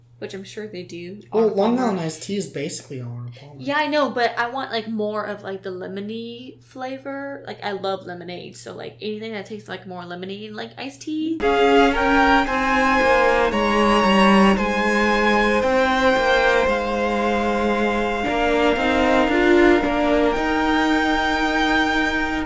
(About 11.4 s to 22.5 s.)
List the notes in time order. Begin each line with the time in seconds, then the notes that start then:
11.40 C#4 G#4 F5
11.92 A#4 G5
12.46 C4 D#4 C5 G#5
13.01 A#3
13.51 G#3 C#5 A#5
14.03 G3
14.56 G#3 C5 G#5
15.61 C4 G5
16.16 A#3
16.66 G#3 F5
18.23 A#3 D4 A#4
18.76 C4 D#4
19.27 D4 F4
19.81 A#3 D4
20.31 D#4 G5